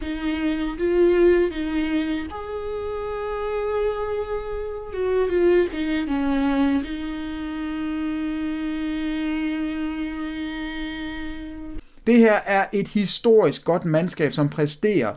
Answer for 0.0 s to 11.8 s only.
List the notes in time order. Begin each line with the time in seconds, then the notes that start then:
0.01 D#4
0.78 F4
1.51 D#4
2.30 G#4
4.93 F#4
5.29 F4
5.72 D#4
6.07 C#4
6.83 D#4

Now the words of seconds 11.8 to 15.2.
Det her er et historisk godt mandskab, som præsterer.